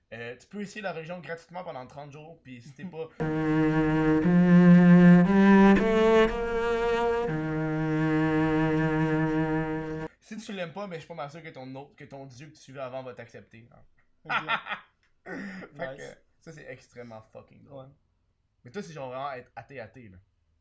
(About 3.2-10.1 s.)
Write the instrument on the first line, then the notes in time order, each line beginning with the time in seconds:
cello
3.20 D#3
4.24 F3
5.25 G3
5.78 A3
6.28 A#3
7.28 D#3